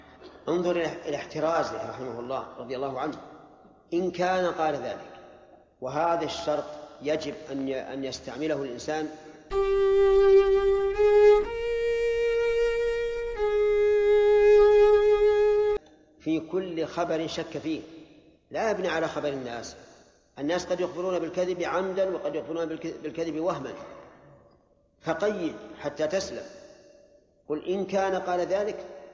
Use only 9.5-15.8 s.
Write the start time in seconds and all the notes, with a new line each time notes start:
9.51 G4
10.94 G#4
11.44 A#4
13.35 G#4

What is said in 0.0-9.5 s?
انظر إلى احترازه رحمه الله رضي الله عنه. إن كان قال ذلك وهذا الشرط يجب أن أن يستعمله الإنسان